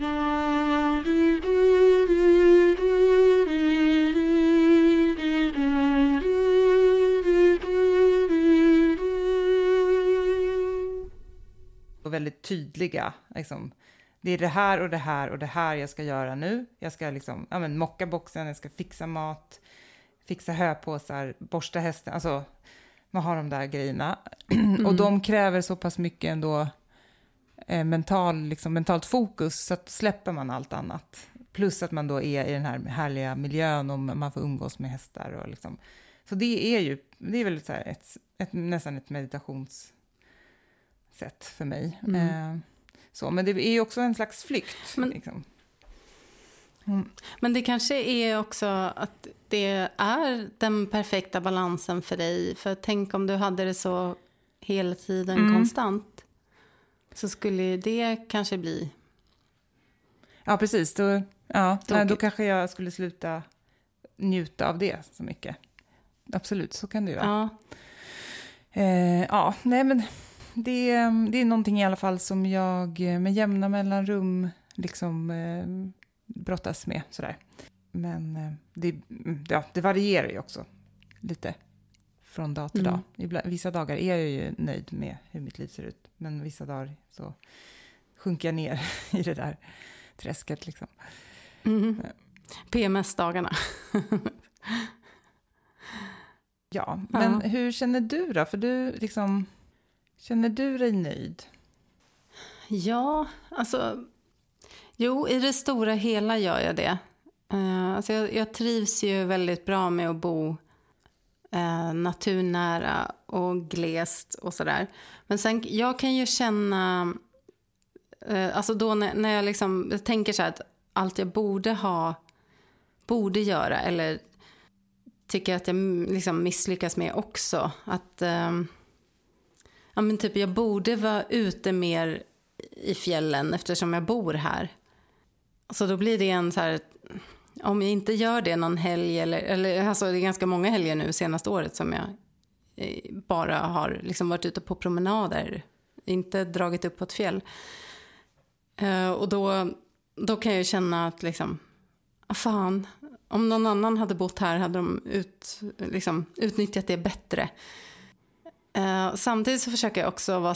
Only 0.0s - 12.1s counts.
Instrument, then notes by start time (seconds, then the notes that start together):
viola
0.00 D4
1.04 E4
1.43 F#4
2.06 F4
2.77 F#4
3.46 D#4
4.13 E4
5.17 D#4
5.54 C#4
6.20 F#4
7.23 F4
7.62 F#4
8.28 E4
8.97 F#4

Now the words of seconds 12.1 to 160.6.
och väldigt tydliga. Liksom, det är det här och det här och det här jag ska göra nu. Jag ska liksom, ja, men, mocka boxen, jag ska fixa mat, fixa höpåsar, borsta hästen, alltså man har de där grejerna. Mm. och de kräver så pass mycket ändå eh, mental, liksom, mentalt fokus så att släpper man allt annat. Plus att man då är i den här härliga miljön och man får umgås med hästar och liksom. Så det är ju, det är väl så ett, ett, nästan ett meditationssätt för mig. Mm. Eh, så, men det är ju också en slags flykt. Men, liksom. mm. men det kanske är också att det är den perfekta balansen för dig. För tänk om du hade det så hela tiden mm. konstant. Så skulle det kanske bli... Ja, precis. Då, ja, nej, då kanske jag skulle sluta njuta av det så mycket. Absolut, så kan det ju vara. Ja. Eh, ja, nej men det, det är någonting i alla fall som jag med jämna mellanrum liksom eh, brottas med sådär. Men eh, det, ja, det varierar ju också lite från dag till mm. dag. Ibland, vissa dagar är jag ju nöjd med hur mitt liv ser ut, men vissa dagar så sjunker jag ner i det där träsket. Liksom. Mm. PMS-dagarna. ja, men ja. hur känner du då? För du liksom, känner du dig nöjd? Ja, alltså, jo, i det stora hela gör jag det. Uh, alltså jag, jag, trivs ju väldigt bra med att bo uh, naturnära och glest och sådär. Men sen, jag kan ju känna, uh, alltså då när, när jag liksom jag tänker så här att allt jag borde ha, borde göra eller tycker att jag mm, liksom misslyckas med också. Att, ehm, ja men typ jag borde vara ute mer i fjällen eftersom jag bor här. Så då blir det en så här om jag inte gör det någon helg, eller, eller alltså det är ganska många helger nu senaste året som jag eh, bara har liksom varit ute på promenader, inte dragit upp på ett fjäll. Uh, och då, då kan jag känna att liksom, ah, fan, om någon annan hade bott här hade de ut, liksom, utnyttjat det bättre. Uh, samtidigt så försöker jag också vara